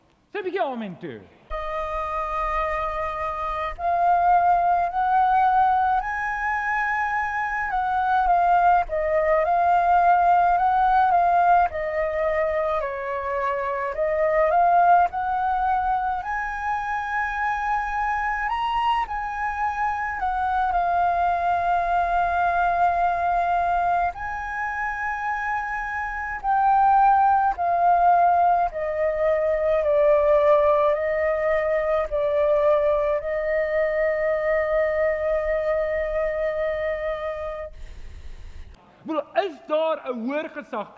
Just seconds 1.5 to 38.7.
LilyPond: \new Staff \with { instrumentName = "flute" } { \time 4/4 \tempo 4 = 53 dis''2 f''4 fis''4 | gis''4. fis''8 f''8 dis''8 f''4 | fis''8 f''8 dis''4 cis''4 dis''8 f''8 | fis''4 gis''2 ais''8 gis''8~ |
gis''8 fis''8 f''2. | gis''2 g''4 f''4 | dis''4 d''4 dis''4 d''4 | dis''1 | }